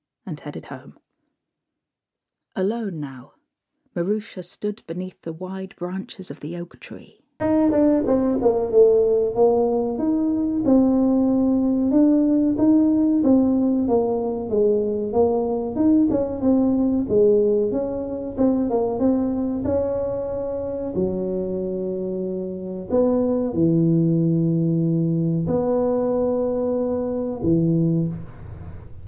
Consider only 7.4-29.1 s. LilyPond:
\new Staff \with { instrumentName = "tuba" } { \time 4/4 \tempo 4 = 93 dis'8 d'8 c'8 ais8 a4 ais4 | dis'4 c'2 d'4 | dis'4 c'4 ais4 gis4 | ais4 dis'8 cis'8 c'4 gis4 |
cis'4 c'8 ais8 c'4 cis'4~ | cis'4 fis2. | b4 e2. | b2. e4 | }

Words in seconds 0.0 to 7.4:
and headed home. Alone now, Maroosia stood beneath the wide branches of the oak tree,